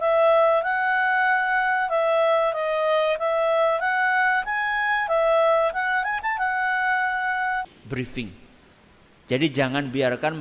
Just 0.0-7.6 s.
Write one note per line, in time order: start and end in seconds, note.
0.00 0.62 E5
0.62 1.89 F#5
1.89 2.53 E5
2.53 3.17 D#5
3.19 3.80 E5
3.80 4.44 F#5
4.44 5.08 G#5
5.08 5.72 E5
5.73 6.03 F#5
6.03 6.19 G#5
6.22 6.38 A5
6.38 7.65 F#5